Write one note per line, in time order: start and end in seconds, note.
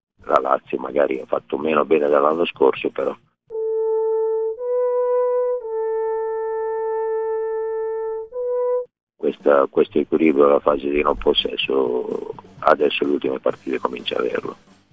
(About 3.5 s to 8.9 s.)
3.50 4.57 A4
4.57 5.61 B4
5.61 8.28 A4
8.31 8.85 B4